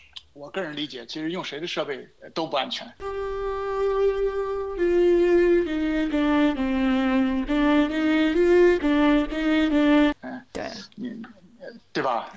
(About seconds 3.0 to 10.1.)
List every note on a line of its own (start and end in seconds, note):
3.00 4.77 G4
4.77 5.65 F4
5.65 6.10 D#4
6.11 6.55 D4
6.55 7.45 C4
7.48 7.89 D4
7.89 8.34 D#4
8.34 8.78 F4
8.81 9.26 D4
9.31 9.70 D#4
9.70 10.12 D4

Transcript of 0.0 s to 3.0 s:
我个人理解，其实用谁的设备呃都不安全。